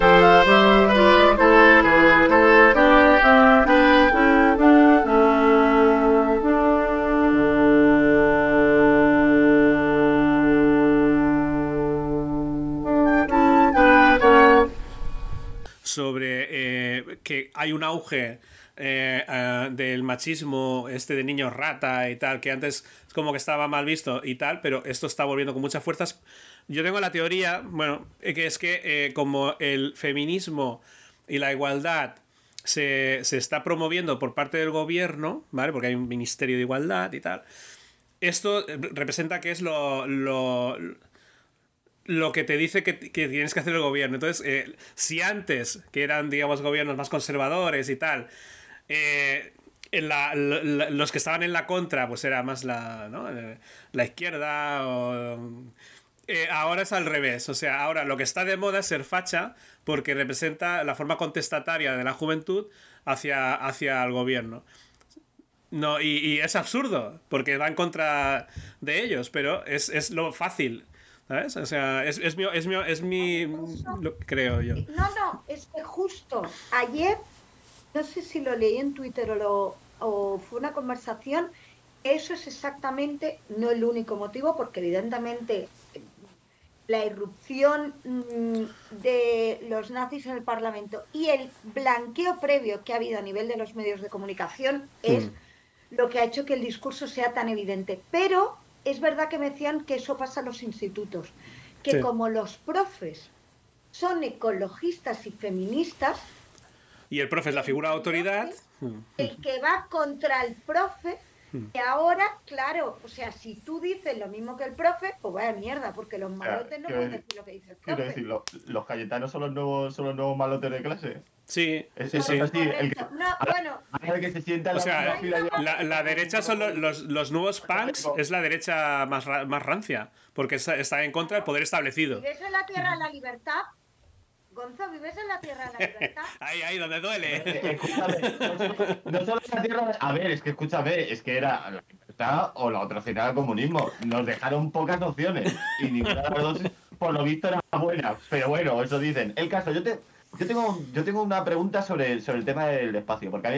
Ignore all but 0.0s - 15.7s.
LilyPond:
<<
  \new Staff \with { instrumentName = "flute" } { \time 4/4 \tempo 4 = 131 g''8 f''8 e''4 d''4 c''4 | b'4 c''4 d''4 e''4 | g''2 fis''4 e''4~ | e''2 fis''2~ |
fis''1~ | fis''1~ | fis''1~ | fis''8 g''8 a''4 g''4 fis''4 | }
  \new Staff \with { instrumentName = "oboe" } { \time 4/4 c''2 b'4 a'4 | gis'4 a'4 g'2 | b'4 a'2.~ | a'1~ |
a'1~ | a'1~ | a'1~ | a'2 b'4 cis''4 | }
  \new Staff \with { instrumentName = "clarinet" } { \time 4/4 a'4 g'4 f'4 e'4~ | e'2 d'4 c'4 | d'4 e'4 d'4 cis'4~ | cis'2 d'2~ |
d'1~ | d'1~ | d'1~ | d'4 e'4 d'4 cis'4 | }
  \new Staff \with { instrumentName = "bassoon" } { \time 4/4 f4 g4. gis8 a4 | e4 a4 b4 c'4 | b4 cis'4 d'4 a4~ | a2 d'2 |
d1~ | d1~ | d1 | d'4 cis'4 b4 ais4 | }
>>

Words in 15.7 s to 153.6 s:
sobre eh, que hay un auge eh, del machismo este de niños rata y tal, que antes es como que estaba mal visto y tal, pero esto está volviendo con muchas fuerzas. Yo tengo la teoría, bueno, que es que como el feminismo y la igualdad se, está promoviendo por parte del gobierno, ¿vale? Porque hay un ministerio de igualdad y tal. Esto representa que es lo que te dice que, tienes que hacer el gobierno. Entonces, eh, si antes, que eran, digamos, gobiernos más conservadores y tal, eh, los que estaban en la contra, pues era más la, ¿no? Eh, la izquierda ahora es al revés, o sea, ahora lo que está de moda es ser facha porque representa la forma contestataria de la juventud hacia, hacia el gobierno. No, y, es absurdo, porque va en contra de ellos, pero es, es lo fácil. ¿Sabes? O sea, es, es mi, es mi, es mi lo creo yo. No, no, es que justo ayer, no sé si lo leí en Twitter o, lo, o fue una conversación, eso es exactamente no el único motivo, porque evidentemente la irrupción mm, de los nazis en el Parlamento y el blanqueo previo que ha habido a nivel de los medios de comunicación es mm. lo que ha hecho que el discurso sea tan evidente. Pero es verdad que me decían que eso pasa en los institutos, que como los profes son ecologistas y feministas... Y el profe es la figura de autoridad. El que va contra el profe, hmm. y ahora, claro, o sea, si tú dices lo mismo que el profe, pues vaya mierda, porque los malotes no pueden decir lo que dice el profe. Quiero decir, los, los cayetanos son los nuevos, son los nuevos malotes de clase. Sí, sí, sí. el que, no, bueno. que se sienta o sea, la, la, derecha son los, los, nuevos punks, es la derecha más, más rancia, porque está, en contra del poder establecido. ¿Vives en la tierra de la libertad? Gonzo, ¿vives en la tierra de la libertad? ahí, ahí, donde duele. Eh, escúchame, no solo en la tierra. A ver, es que escúchame, es que era la libertad o la otra cena del comunismo. Nos dejaron pocas opciones y ninguna de las dos, por lo visto, era buena. Pero bueno, eso dicen. El caso, yo te yo tengo, yo tengo una pregunta sobre, sobre el tema del espacio, porque a mí